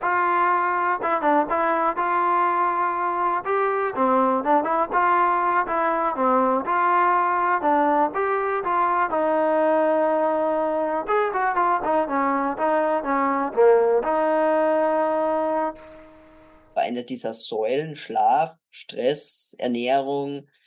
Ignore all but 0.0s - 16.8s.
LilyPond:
\new Staff \with { instrumentName = "trombone" } { \time 4/4 \tempo 4 = 122 f'2 e'8 d'8 e'4 | f'2. g'4 | c'4 d'8 e'8 f'4. e'8~ | e'8 c'4 f'2 d'8~ |
d'8 g'4 f'4 dis'4.~ | dis'2~ dis'8 gis'8 fis'8 f'8 | dis'8 cis'4 dis'4 cis'4 ais8~ | ais8 dis'2.~ dis'8 | }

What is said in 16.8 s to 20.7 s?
eine dieser Säulen, Schlaf, Stress, Ernährung,